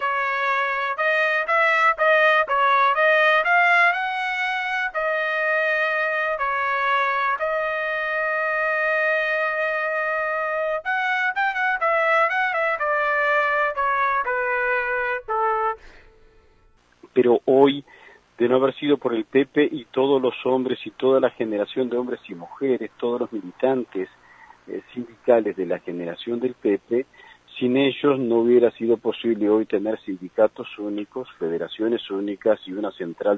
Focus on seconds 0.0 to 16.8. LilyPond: \new Staff \with { instrumentName = "trumpet" } { \time 4/4 \tempo 4 = 122 cis''2 dis''4 e''4 | dis''4 cis''4 dis''4 f''4 | fis''2 dis''2~ | dis''4 cis''2 dis''4~ |
dis''1~ | dis''2 fis''4 g''8 fis''8 | e''4 fis''8 e''8 d''2 | cis''4 b'2 a'4 | }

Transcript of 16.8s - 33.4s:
pero hoy, de no haber sido por el Pepe y todos los hombres y toda la generación de hombres y mujeres, todos los militantes eh, sindicales de la generación del Pepe, sin ellos no hubiera sido posible hoy tener sindicatos únicos, federaciones únicas y una central